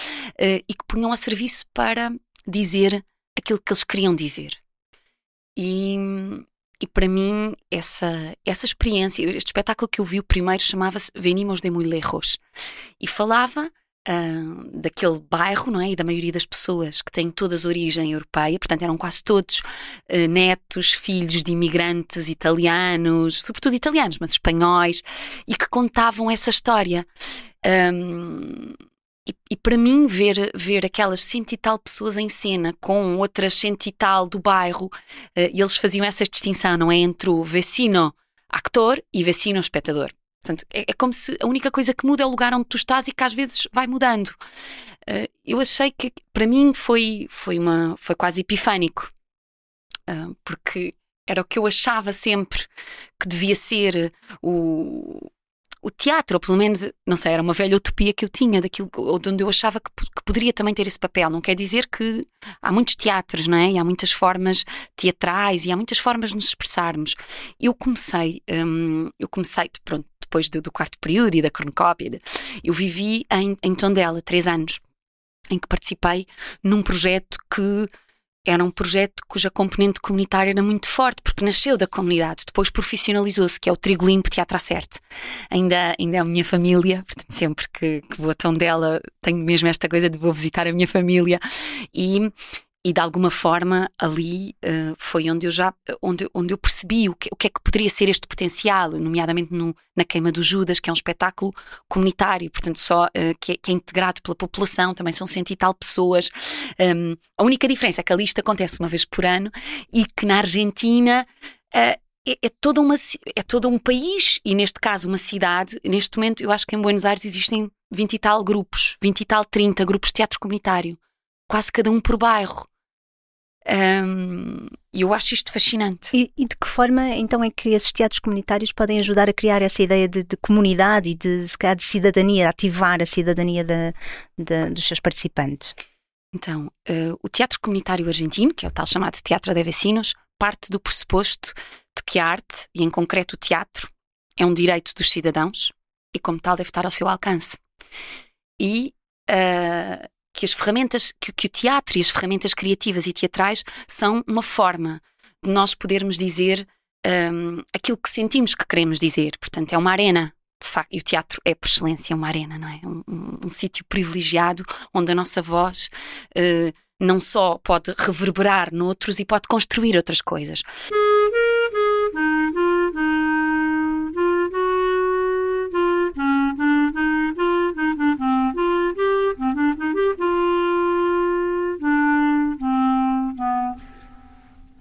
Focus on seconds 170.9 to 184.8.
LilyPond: \new Staff \with { instrumentName = "clarinet" } { \time 4/4 \tempo 4 = 149 gis'4 ais'4 gis'4 dis'4 | f'4 dis'2. | f'4 fis'2. | f'4 cis'4 d'4 dis'4 |
f'4 dis'8 d'8 c'4 f'4 | g'4 c'8 d'8 dis'8 g'8 f'4~ | f'2. d'4~ | d'4 c'2 b4 | }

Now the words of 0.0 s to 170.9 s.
uh, e que punham a serviço para dizer aquilo que eles queriam dizer. E e para mim, essa, essa experiência, este espetáculo que eu vi o primeiro chamava-se Venimos de Muy Lejos. E falava uh, daquele bairro, não é? E da maioria das pessoas que têm todas origem europeia, portanto eram quase todos uh, netos, filhos de imigrantes italianos, sobretudo italianos, mas espanhóis, e que contavam essa história. Um, e, e, para mim, ver, ver aquelas cento e tal pessoas em cena com outras cento e tal do bairro, uh, eles faziam essa distinção, não é? Entre o vecino actor e vecino espectador. Portanto, é, é, como se a única coisa que muda é o lugar onde tu estás e que às vezes vai mudando. Uh, eu achei que para mim foi, foi, uma, foi quase epifânico, uh, porque era o que eu achava sempre que devia ser o, o teatro, ou pelo menos, não sei, era uma velha utopia que eu tinha daquilo onde eu achava que, que, poderia também ter esse papel. Não quer dizer que há muitos teatros, não é? E há muitas formas teatrais e há muitas formas de nos expressarmos. Eu comecei, hum, eu comecei, pronto, depois do, do, quarto período e da cornucópia, eu vivi em, em Tondela, três anos, em que participei num projeto que era um projeto cuja componente comunitária era muito forte, porque nasceu da comunidade, depois profissionalizou-se, que é o Trigo Limpo Teatro Acerte. Ainda, ainda é a minha família, portanto, sempre que, que vou a Tondela tenho mesmo esta coisa de vou visitar a minha família. E, e de alguma forma ali uh, foi onde eu já onde, onde eu percebi o que, o que é que poderia ser este potencial, nomeadamente no, na Queima do Judas, que é um espetáculo comunitário, portanto só uh, que, é, que, é, integrado pela população, também são cento e tal pessoas. Um, a única diferença é que a lista acontece uma vez por ano e que na Argentina uh, é, é, toda uma, é todo um país e, neste caso, uma cidade. Neste momento, eu acho que em Buenos Aires existem 20 e tal grupos, 20 e tal, 30 grupos de teatro comunitário, quase cada um por bairro. E eu acho isto fascinante. E, e, de que forma então é que esses teatros comunitários podem ajudar a criar essa ideia de, de comunidade e de, se calhar, de cidadania, ativar a cidadania dos seus participantes? Então, uh, o teatro comunitário argentino, que é o tal chamado Teatro de Vecinos, parte do pressuposto de que a arte, e em concreto o teatro, é um direito dos cidadãos e, como tal, deve estar ao seu alcance. E uh, que as ferramentas, que, que o teatro e as ferramentas criativas e teatrais são uma forma de nós podermos dizer um, aquilo que sentimos que queremos dizer. Portanto, é uma arena, de facto, e o teatro é por excelência uma arena, não é? Um, um, um sítio privilegiado onde a nossa voz uh, não só pode reverberar noutros e pode construir outras coisas.